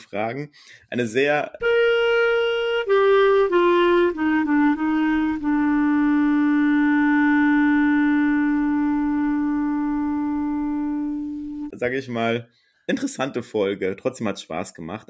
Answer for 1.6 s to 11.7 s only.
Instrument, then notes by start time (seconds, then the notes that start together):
clarinet
1.61 A#4
2.87 G4
3.49 F4
4.13 D#4
4.44 D4
4.75 D#4
5.40 D4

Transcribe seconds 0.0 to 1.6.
Fragen. Eine sehr,